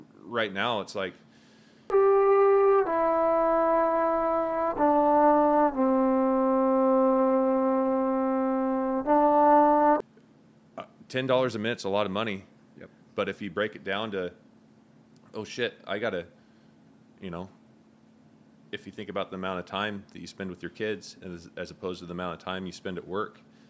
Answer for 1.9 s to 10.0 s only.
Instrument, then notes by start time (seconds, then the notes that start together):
trombone
1.90 G4
2.86 E4
4.77 D4
5.72 C4
9.05 D4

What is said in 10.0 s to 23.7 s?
uh, ten dollars a minute's a lot of money. Yep. But if you break it down to, oh shit, I gotta, you know, if you think about the amount of time that you spend with your kids as, as opposed to the amount of time you spend at work,